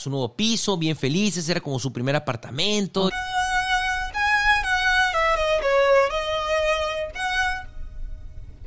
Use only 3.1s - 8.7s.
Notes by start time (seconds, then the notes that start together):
3.10 F#5
4.14 G#5
4.63 F#5
5.13 E5
5.36 D#5
5.62 C#5
6.09 D#5
7.15 F#5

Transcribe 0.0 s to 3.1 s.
su nuevo piso, bien felices, era como su primer apartamento